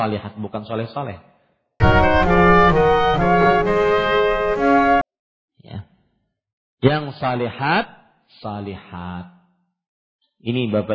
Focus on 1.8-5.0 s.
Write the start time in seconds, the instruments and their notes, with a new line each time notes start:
1.80 double bass F#3, horn D#4, oboe A#4, flute F#5
2.01 oboe C5
2.24 double bass F3, horn G#4, oboe D5, flute F5
2.70 double bass D#3, horn A#4, oboe D#5, flute F#5
3.17 double bass F3, horn G#4, oboe C#5, flute F5
3.43 double bass F#3
3.64 double bass G#3, oboe C5, flute D#5
4.56 double bass C#4, oboe C#5, flute F5